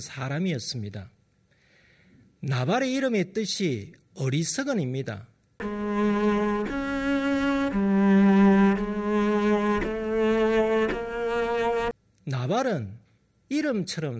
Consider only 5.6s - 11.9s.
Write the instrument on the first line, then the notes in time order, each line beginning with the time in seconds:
cello
5.60 G#3
6.69 C#4
7.71 G3
8.76 G#3
9.83 A3
10.91 A#3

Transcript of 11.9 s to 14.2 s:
나발은 이름처럼